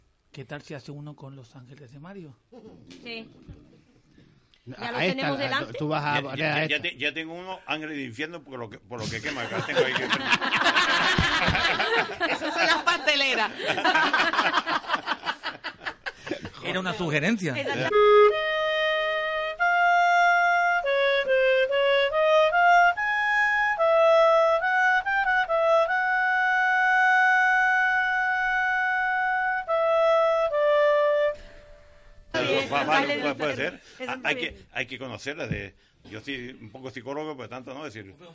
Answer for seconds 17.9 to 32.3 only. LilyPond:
\new Staff \with { instrumentName = "clarinet" } { \time 4/4 \tempo 4 = 143 gis'4 dis''2. | f''2. cis''4 | c''4 cis''4 dis''4 f''4 | gis''2 e''2 |
fis''4 g''8 fis''8 e''4 fis''4~ | fis''1~ | fis''1 | e''2 d''2 | }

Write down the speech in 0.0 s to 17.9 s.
¿Qué tal si hace uno con los ángeles de Mario? Sí. A lo tenemos delante. Tú vas a Ya, ya- ya- ya te- ya tengo uno, Ángel de Infierno, por lo que, por lo que quema. Acá tengo ahí que- Esas son las pasteleras. Era una sugerencia.